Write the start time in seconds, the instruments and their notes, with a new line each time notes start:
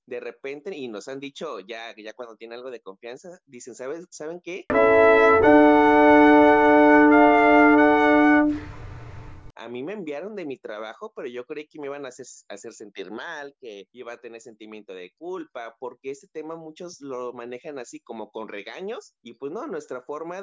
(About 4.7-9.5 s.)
4.70 tuba C#4, trombone E4, horn A4, trumpet E5
5.42 trombone D4, tuba D4, trumpet F#5
7.10 trumpet F5
7.76 trumpet F#5